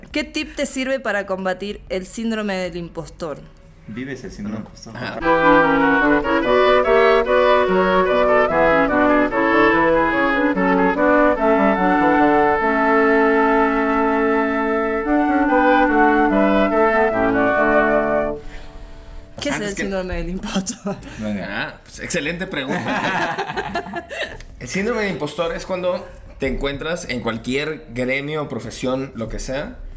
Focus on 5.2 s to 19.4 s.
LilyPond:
<<
  \new Staff \with { instrumentName = "flute" } { \time 4/4 \tempo 4 = 146 b'4 ais'4 b'8 cis''8 d''4 | e''4 d''4 cis''4 d''4 | e''4 d''4 cis''4 b'4 | cis''8 b'8 a'4 d''4 e''4 |
fis''2 e''2~ | e''1 | fis''4 g''4 fis''4 e''4~ | e''4. d''2~ d''8 | }
  \new Staff \with { instrumentName = "oboe" } { \time 4/4 g'4. fis'4 ais'8 b'4 | cis''4 b'4 ais'4 b'8 a'8 | gis'4 fis'8 gis'8 a'4. gis'8~ | gis'4 a'8 gis'8 fis'4 a'4~ |
a'1~ | a'1~ | a'4 b'4 fis'4 b'4 | a'4 g'8 fis'2~ fis'8 | }
  \new Staff \with { instrumentName = "clarinet" } { \time 4/4 e'8 d'8 cis'4 d'8 e'8 fis'4 | g'4 fis'2. | b8 cis'8 d'4 e'2~ | e'8 d'8 cis'4 d'4 cis'4 |
d'2 cis'2~ | cis'1 | d'1~ | d'8 b8 cis'4 a2 | }
  \new Staff \with { instrumentName = "bassoon" } { \time 4/4 e2 d8 cis8 b,8 b8 | ais4 b4 fis4 b,4 | e4 b,4 cis8 d8 e4 | cis4 fis4 b4 a8 g8 |
fis8 e8 d4 a2~ | a1 | d'8 cis'8 b4 a4 g4 | a4 a,4 d2 | }
>>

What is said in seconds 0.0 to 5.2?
¿Qué tip te sirve para combatir el síndrome del impostor? Vives el síndrome del impostor. Ajá.